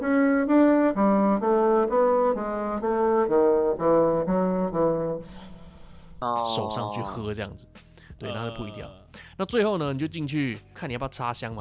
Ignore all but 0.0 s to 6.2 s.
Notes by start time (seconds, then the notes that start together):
0.00 C#4
0.47 D4
0.94 G3
1.40 A3
1.89 B3
2.34 G#3
2.81 A3
3.27 D#3
3.78 E3
4.26 F#3
4.71 E3